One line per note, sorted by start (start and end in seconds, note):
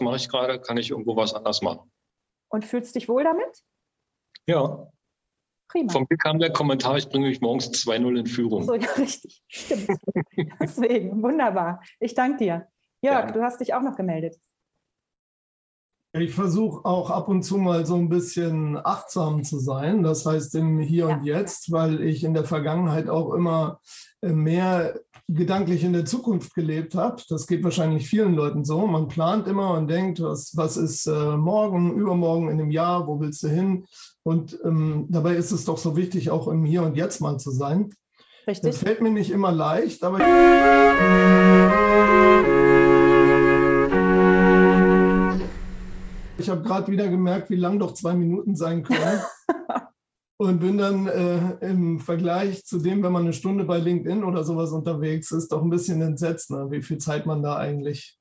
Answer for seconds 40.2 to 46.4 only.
40.20 40.97 C#4
40.20 40.59 F4
40.20 41.69 C#5
40.20 40.93 F5
40.59 40.96 G#4
40.95 41.70 F#3
40.95 41.70 A#4
40.95 42.42 D#5
41.69 42.42 G#3
41.69 42.07 G#4
41.69 42.42 C5
42.07 42.44 F#4
42.42 43.89 C#3
42.42 43.87 F4
42.42 43.88 G#4
42.42 43.89 C#5
43.87 45.39 F#3
43.87 45.34 C#4
43.87 45.37 F#4
43.87 45.36 A#4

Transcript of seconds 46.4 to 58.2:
ich habe gerade wieder gemerkt, wie lang doch zwei Minuten sein können. und bin dann äh, im Vergleich zu dem, wenn man eine Stunde bei LinkedIn oder sowas unterwegs ist, doch ein bisschen entsetzt, ne? wie viel Zeit man da eigentlich